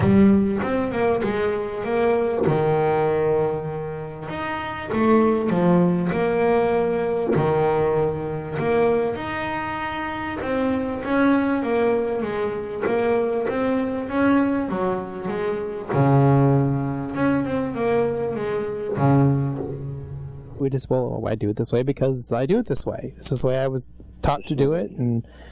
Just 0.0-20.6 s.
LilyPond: \new Staff \with { instrumentName = "double bass" } { \time 4/4 \tempo 4 = 98 g4 c'8 ais8 gis4 ais4 | dis2. dis'4 | a4 f4 ais2 | dis2 ais4 dis'4~ |
dis'4 c'4 cis'4 ais4 | gis4 ais4 c'4 cis'4 | fis4 gis4 cis2 | cis'8 c'8 ais4 gis4 cis4 | }